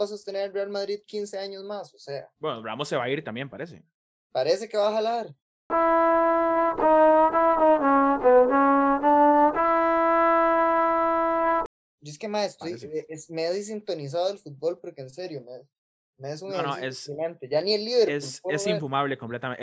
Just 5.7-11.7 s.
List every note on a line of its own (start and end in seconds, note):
5.70 6.75 E4
6.81 7.32 D#4
7.32 7.58 E4
7.58 7.80 D#4
7.80 8.19 C#4
8.22 8.48 B3
8.48 9.01 C#4
9.01 9.53 D4
9.54 11.65 E4